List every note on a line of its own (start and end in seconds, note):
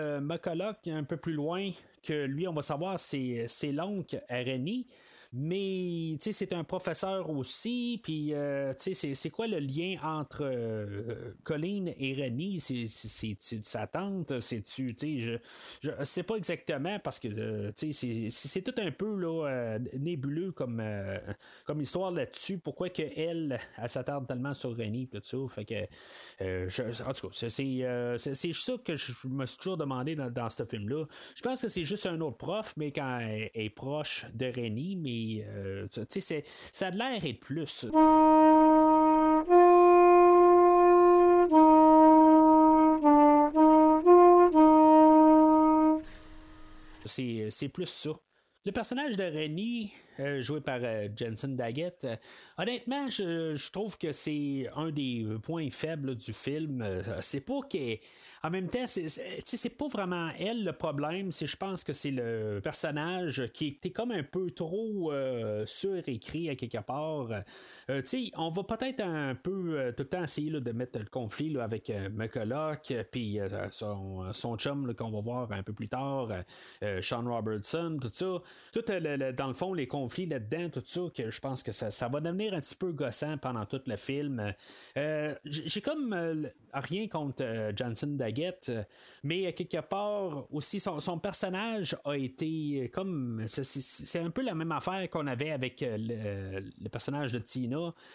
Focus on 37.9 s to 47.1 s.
37.90 39.43 D#4
39.44 41.47 F4
41.47 42.99 D#4
42.99 43.50 D4
43.51 44.02 D#4
44.02 44.50 F4
44.50 46.02 D#4